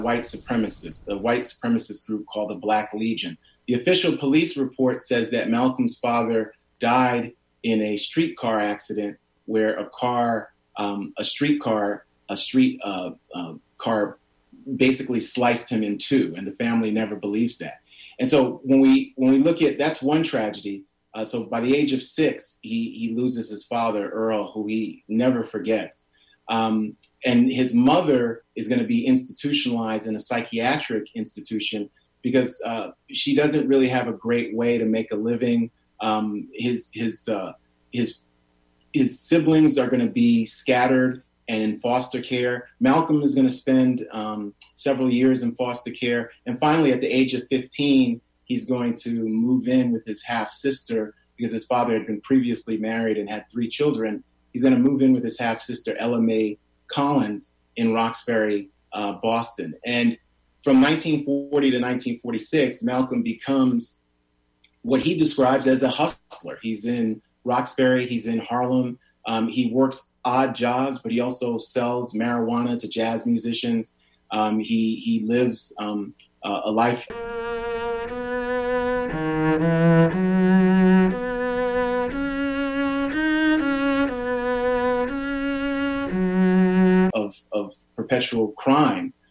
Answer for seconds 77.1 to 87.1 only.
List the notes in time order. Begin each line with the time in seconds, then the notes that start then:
77.10 A#3
78.09 B3
79.11 D#3
79.59 E3
80.12 F#3
81.10 B3
82.11 C#4
83.12 D#4
83.59 C#4
84.08 B3
85.08 C#4
86.10 F#3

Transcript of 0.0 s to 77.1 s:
white supremacists, the white supremacist group called the Black Legion. The official police report says that Malcolm's father died in a streetcar accident where a car, um, a streetcar, a street uh, uh, car basically sliced him in two, and the family never believes that. And so when we when we look at that's one tragedy. Uh, so by the age of six, he he loses his father Earl, who he never forgets. Um, and his mother is going to be institutionalized in a psychiatric institution because uh, she doesn't really have a great way to make a living. Um, his his uh, his his siblings are going to be scattered and in foster care. Malcolm is going to spend um, several years in foster care. And finally, at the age of 15, he's going to move in with his half sister because his father had been previously married and had three children. He's going to move in with his half sister, Ella Mae Collins, in Roxbury, uh, Boston. And from 1940 to 1946, Malcolm becomes what he describes as a hustler. He's in Roxbury, he's in Harlem. Um, he works odd jobs, but he also sells marijuana to jazz musicians. Um, he he lives um, uh, a life